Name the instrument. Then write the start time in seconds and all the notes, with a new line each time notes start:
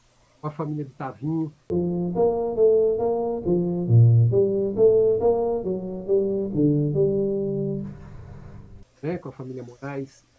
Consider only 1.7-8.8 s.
tuba
1.70 F3
2.15 A#3
2.56 A3
2.98 A#3
3.45 F3
3.87 A#2
4.31 G3
4.76 A3
5.20 A#3
5.64 F#3
6.07 G3
6.54 D3
6.93 G3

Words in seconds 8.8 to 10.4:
né, com a família Moraes.